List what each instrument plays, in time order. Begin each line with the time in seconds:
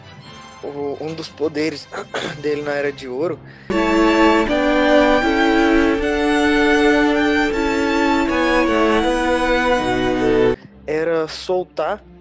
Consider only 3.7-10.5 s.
3.70 cello A3, viola E4, violin C#5 A5
4.46 cello B3, viola D4, violin D5 G5
5.22 cello C#4, viola E4, violin A4
5.98 cello D4, viola D4, violin F#5
7.14 violin G5
7.51 cello C#4, viola E4, violin A5
8.26 cello B3, violin C#5 G#5
8.66 cello A3, violin F#5
9.02 cello B3, violin B4
9.76 cello B2, viola D#4
10.19 violin A4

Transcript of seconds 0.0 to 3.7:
o, um dos poderes dele na Era de Ouro